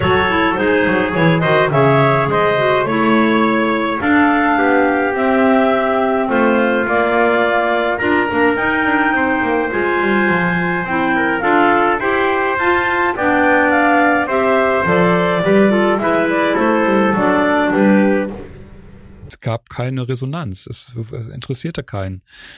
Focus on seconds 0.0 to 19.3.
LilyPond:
<<
  \new Staff \with { instrumentName = "clarinet" } { \time 4/4 \tempo 4 = 105 cis''4 c''4 cis''8 dis''8 e''4 | dis''4 cis''2 f''4~ | f''4 e''2 c''4 | d''2 ais''4 g''4~ |
g''4 gis''2 g''4 | f''4 g''4 a''4 g''4 | f''4 e''4 d''2 | e''8 d''8 c''4 d''4 b'4 | }
  \new Staff \with { instrumentName = "trumpet" } { \time 4/4 a'4 gis'4. c''8 cis''4 | c''4 cis''2 a'4 | g'2. f'4~ | f'2 ais'2 |
c''2.~ c''8 ais'8 | a'4 c''2 d''4~ | d''4 c''2 b'8 a'8 | b'4 a'2 g'4 | }
  \new Staff \with { instrumentName = "clarinet" } { \time 4/4 fis'8 e'8 dis'4 e'8 fis'8 gis'4~ | gis'8 fis'8 e'2 d'4~ | d'4 c'2. | ais2 f'8 d'8 dis'4~ |
dis'4 f'2 e'4 | f'4 g'4 f'4 d'4~ | d'4 g'4 a'4 g'8 f'8 | e'2 d'2 | }
  \new Staff \with { instrumentName = "double bass" } { \time 4/4 fis4 gis8 fis8 e8 dis8 cis4 | gis4 a2 d'4 | b4 c'2 a4 | ais2 d'8 ais8 dis'8 d'8 |
c'8 ais8 gis8 g8 f4 c'4 | d'4 e'4 f'4 b4~ | b4 c'4 f4 g4 | gis4 a8 g8 fis4 g4 | }
>>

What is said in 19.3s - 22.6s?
gab keine Resonanz. Es interessierte keinen.